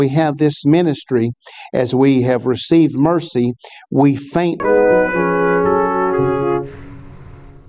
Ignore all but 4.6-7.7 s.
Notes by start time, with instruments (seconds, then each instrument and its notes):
4.60 tuba G#3, trombone B3, horn D#4, trumpet B4
4.89 tuba F#3
5.12 tuba F3, trombone C#4, horn G#4
5.64 tuba F#3, trumpet A4
5.90 horn F#4
6.12 tuba C#3, trumpet G#4
6.40 horn F4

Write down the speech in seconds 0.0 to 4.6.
we have this ministry, as we have received mercy, we faint